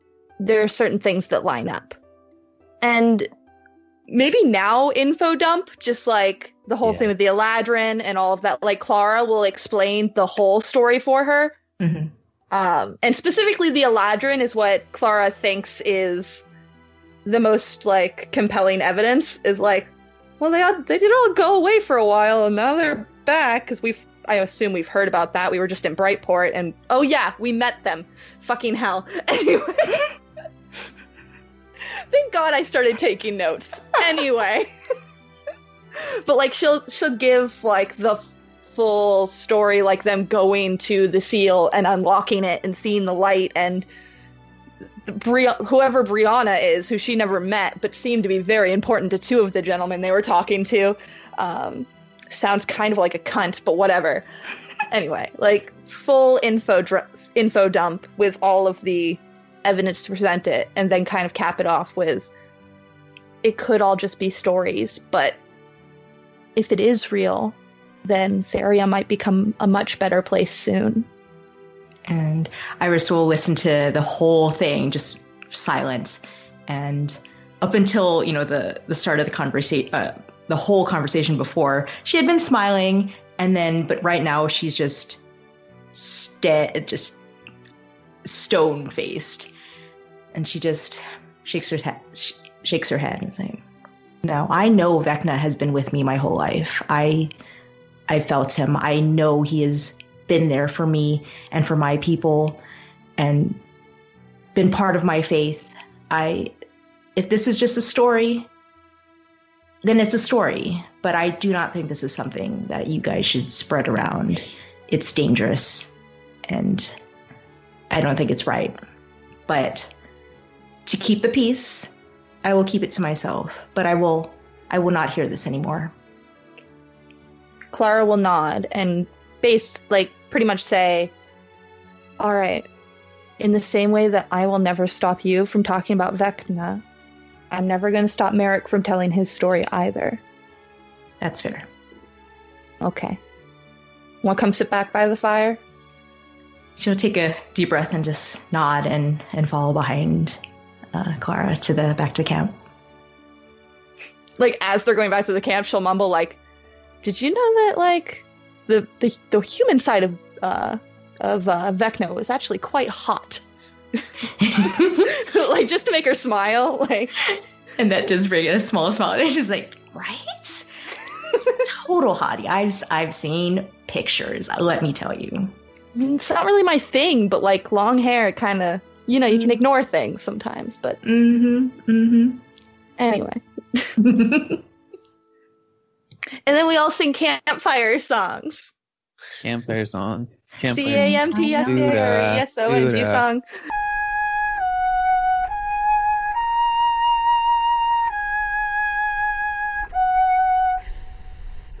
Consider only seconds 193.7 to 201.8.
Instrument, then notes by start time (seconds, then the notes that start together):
flute
193.70 G#5
194.58 F#5
195.48 G#5
196.34 A#5
198.09 G#5
199.92 F#5